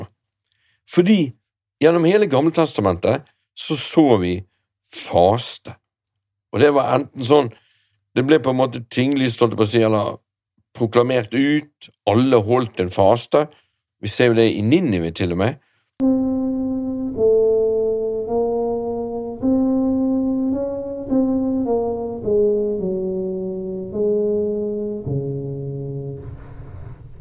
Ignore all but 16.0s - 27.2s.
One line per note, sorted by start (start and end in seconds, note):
16.00 17.13 C4
17.16 18.27 A3
18.27 19.40 A#3
19.41 20.51 C4
20.51 21.08 C#4
21.09 21.65 C4
21.65 22.22 A#3
22.23 22.79 G#3
22.79 23.92 F#3
23.92 25.05 G#3
25.06 26.19 C#3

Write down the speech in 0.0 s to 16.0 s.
noe. Fordi gjennom hele Gammeltestamentet så så vi faste. Og det var enten sånn Det ble på en måte tinglyst, holdt jeg på å si, eller proklamert ut, alle holdt en faste. Vi ser jo det i Ninive til og med,